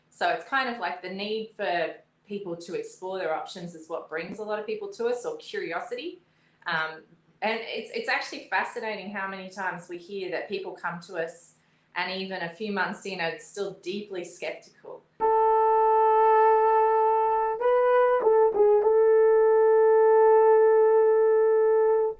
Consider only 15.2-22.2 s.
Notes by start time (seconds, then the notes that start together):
15.20 A4
17.60 B4
18.22 A4
18.54 G#4
18.82 A4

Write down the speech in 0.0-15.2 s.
So it's kind of like the need for people to explore their options is what brings a lot of people to us, or curiosity. Um, and it's it's actually fascinating how many times we hear that people come to us, and even a few months in, are still deeply skeptical